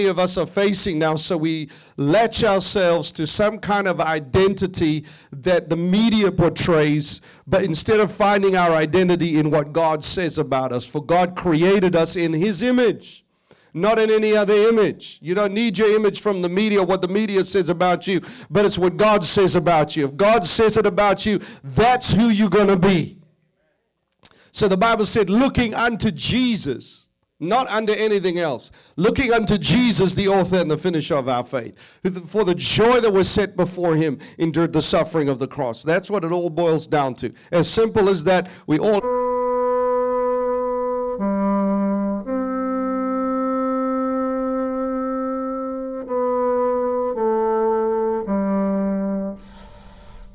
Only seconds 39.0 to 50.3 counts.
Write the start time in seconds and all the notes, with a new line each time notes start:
39.00 B3
41.17 G3
42.24 C4
46.06 B3
47.14 A3
48.25 G3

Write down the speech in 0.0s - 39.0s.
of us are facing now. So we latch ourselves to some kind of identity that the media portrays, but instead of finding our identity in what God says about us, for God created us in His image not in any other image. You don't need your image from the media, what the media says about you, but it's what God says about you. If God says it about you, that's who you're going to be. So the Bible said, looking unto Jesus, not unto anything else. Looking unto Jesus, the author and the finisher of our faith, who for the joy that was set before him endured the suffering of the cross. That's what it all boils down to. As simple as that, we all